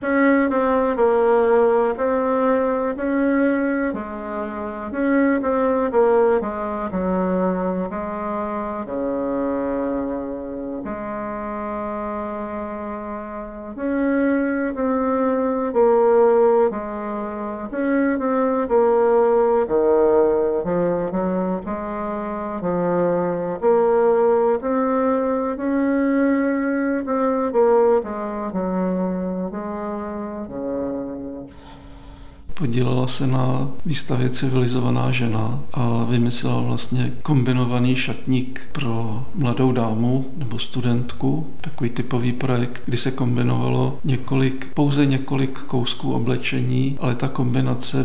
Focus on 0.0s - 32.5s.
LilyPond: \new Staff \with { instrumentName = "bassoon" } { \time 4/4 \tempo 4 = 61 cis'8 c'8 ais4 c'4 cis'4 | gis4 cis'8 c'8 ais8 gis8 fis4 | gis4 cis2 gis4~ | gis2 cis'4 c'4 |
ais4 gis4 cis'8 c'8 ais4 | dis4 f8 fis8 gis4 f4 | ais4 c'4 cis'4. c'8 | ais8 gis8 fis4 gis4 cis4 | }